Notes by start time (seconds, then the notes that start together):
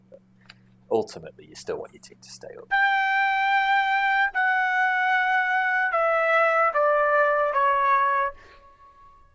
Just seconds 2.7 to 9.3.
2.70 G5
4.33 F#5
5.92 E5
6.73 D5
7.53 C#5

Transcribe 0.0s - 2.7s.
But ultimately, you still want your team to stay up.